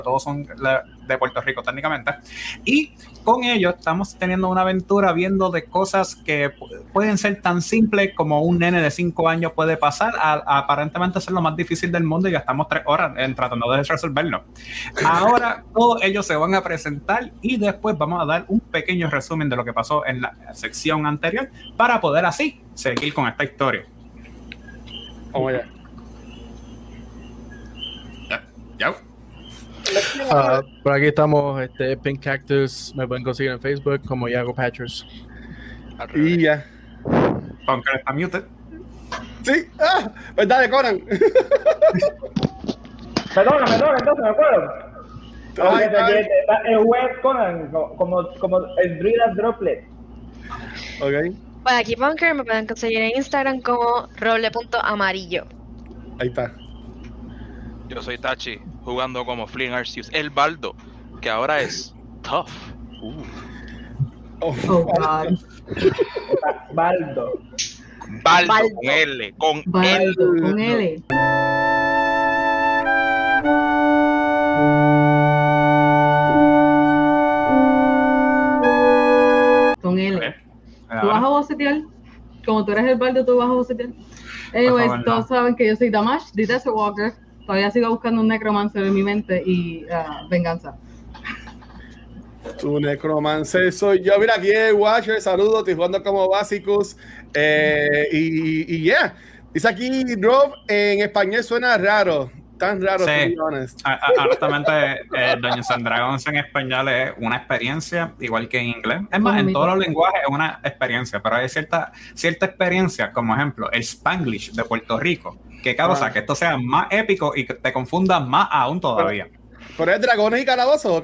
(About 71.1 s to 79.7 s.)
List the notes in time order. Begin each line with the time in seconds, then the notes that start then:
71.10 C#4 E4 A4 A5
72.84 G5
73.41 D4 F#5
74.54 D3
76.30 D4
77.48 C4
78.60 B3 B4 G#5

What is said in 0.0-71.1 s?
todos son de Puerto Rico técnicamente. Y con ellos estamos teniendo una aventura viendo de cosas que pueden ser tan simples como un nene de 5 años puede pasar a, aparentemente ser lo más difícil del mundo y ya estamos tres horas en, tratando de resolverlo. Ahora todos ellos se van a presentar y después vamos a dar un pequeño resumen de lo que pasó en la sección anterior para poder así seguir con esta historia. Vamos allá. Ya. ya. Uh, por aquí estamos, este, Pink Cactus, me pueden conseguir en Facebook como Yago Patchers. Y ya. Aunque está muted. Sí, ah, pues dale, Conan. perdona, perdona, entonces me acuerdo. Ay, ay. El web Conan, como, como el Druida Droplet. Ok. Bueno, aquí Bunker me pueden conseguir en Instagram como roble.amarillo. Ahí está. Yo soy Tachi, jugando como Flynn Arceus, el Baldo, que ahora es Tough. Uh. Oh, oh God. Baldo. Baldo, con L, con Baldo, L. Con L,